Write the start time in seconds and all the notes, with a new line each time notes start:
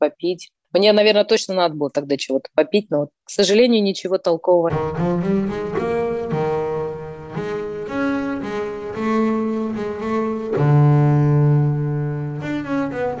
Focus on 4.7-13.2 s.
4.70 D#3
4.98 F3
5.21 G3
5.48 G#3
5.78 A#3
6.31 D#3
7.35 G#3
7.88 C#4
8.41 G#3
8.95 A3
9.75 G#3
10.00 A3
10.56 D3
12.41 D4
12.64 C#4
12.91 B3